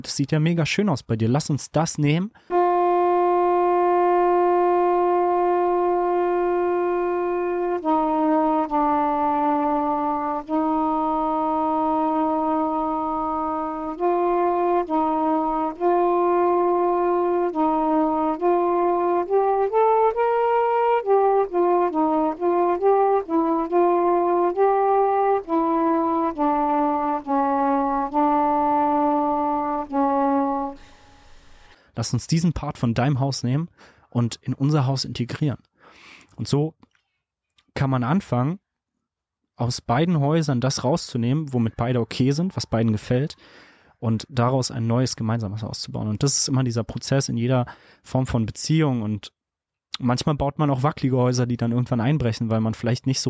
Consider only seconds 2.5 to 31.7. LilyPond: \new Staff \with { instrumentName = "saxophone" } { \time 4/4 \tempo 4 = 68 f'1~ | f'2 dis'4 d'4~ | d'4 dis'2.~ | dis'4 f'4 dis'4 f'4~ |
f'4 dis'4 f'4 g'8 a'8 | ais'4 g'8 f'8 dis'8 f'8 g'8 e'8 | f'4 g'4 e'4 d'4 | cis'4 d'2 cis'4 | }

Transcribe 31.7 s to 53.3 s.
lass uns diesen Part von deinem Haus nehmen und in unser Haus integrieren. Und so kann man anfangen, aus beiden Häusern das rauszunehmen, womit beide okay sind, was beiden gefällt, und daraus ein neues gemeinsames auszubauen. Und das ist immer dieser Prozess in jeder Form von Beziehung und manchmal baut man auch wackelige Häuser, die dann irgendwann einbrechen, weil man vielleicht nicht so